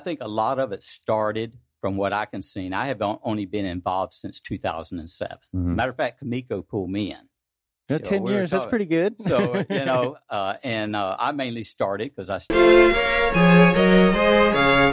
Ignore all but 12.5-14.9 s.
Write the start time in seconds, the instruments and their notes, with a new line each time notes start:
12.50 cello A3, viola F4, violin C5 F5
12.92 cello A#3, viola A#4, violin C#5
13.34 cello F3, viola G#4, violin G#5
13.74 cello F#3, viola A#4, violin D#5
14.13 cello G#3, viola G#4, violin C5
14.52 cello C#3, violin C#5 F5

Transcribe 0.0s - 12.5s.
think a lot of it started from what I can see. And I have only been involved since 2007. Mhm. Matter of fact, Kamiko pulled me in. Yeah, So 10 we years. That's pretty good. So, you know, uh, and uh, I mainly started because I